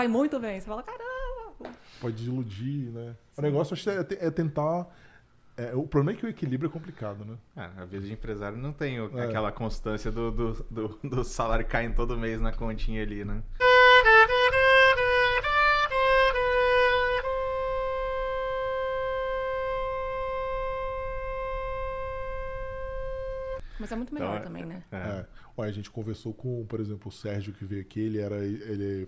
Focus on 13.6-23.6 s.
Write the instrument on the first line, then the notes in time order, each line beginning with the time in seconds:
oboe
13.60 B4
14.04 A4
14.28 B4
14.51 C5
14.96 B4
15.43 D5
15.90 C5
16.33 B4
17.22 C5